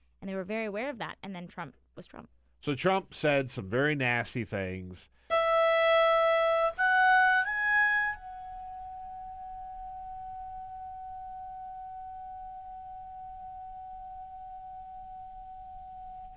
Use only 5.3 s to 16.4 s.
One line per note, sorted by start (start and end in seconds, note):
5.30 6.72 E5
6.77 7.44 F#5
7.44 8.15 G#5
8.15 16.36 F#5